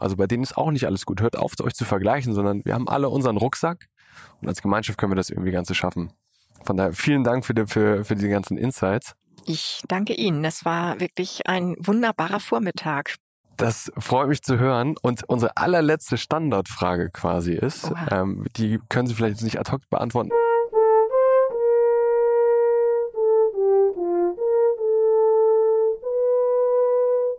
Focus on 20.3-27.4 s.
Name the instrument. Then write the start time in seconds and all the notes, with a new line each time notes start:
horn
20.30 A#4
20.73 A4
21.09 C5
21.51 A#4
23.13 A4
23.53 G4
23.96 F4
24.37 A#4
24.77 A4
26.02 B4